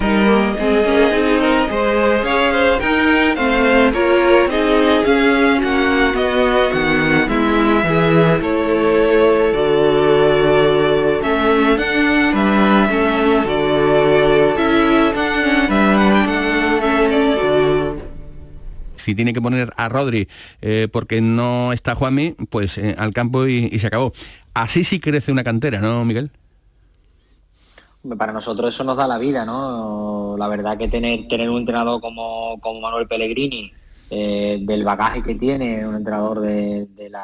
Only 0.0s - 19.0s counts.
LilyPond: <<
  \new Staff \with { instrumentName = "violin" } { \time 4/4 \tempo 4 = 107 dis''1 | f''4 g''4 f''4 cis''4 | dis''4 f''4 fis''4 dis''4 | fis''4 e''2 cis''4~ |
cis''4 d''2. | e''4 fis''4 e''2 | d''2 e''4 fis''4 | e''8 fis''16 g''16 fis''4 e''8 d''4. | }
  \new Staff \with { instrumentName = "violin" } { \time 4/4 ais'4 gis'4. ais'8 c''4 | cis''8 c''8 ais'4 c''4 ais'4 | gis'2 fis'2~ | fis'4 e'4 gis'4 a'4~ |
a'1~ | a'2 b'4 a'4~ | a'1 | b'4 a'2. | }
  \new Staff \with { instrumentName = "viola" } { \time 4/4 dis'8 ais8 c'8 cis'8 dis'4 gis'4~ | gis'4 dis'4 c'4 f'4 | dis'4 cis'2 b4~ | b2 e'2~ |
e'4 fis'2. | cis'4 d'2 cis'4 | fis'2 e'4 d'8 cis'8 | d'2 cis'4 fis'4 | }
  \new Staff \with { instrumentName = "cello" } { \time 4/4 g4 gis8 ais8 c'4 gis4 | cis'4 dis'4 a4 ais4 | c'4 cis'4 ais4 b4 | dis4 gis4 e4 a4~ |
a4 d2. | a4 d'4 g4 a4 | d2 cis'4 d'4 | g4 a2 d4 | }
>>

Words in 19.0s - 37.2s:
Si tiene que poner a Rodri eh, porque no está Juanmi, pues eh, al campo y, se acabó. Así sí crece una cantera, ¿no, Miguel? Para nosotros eso nos da la vida, ¿no? La verdad que tener, tener un entrenador como, como Manuel Pellegrini, eh, del bagaje que tiene, un entrenador de,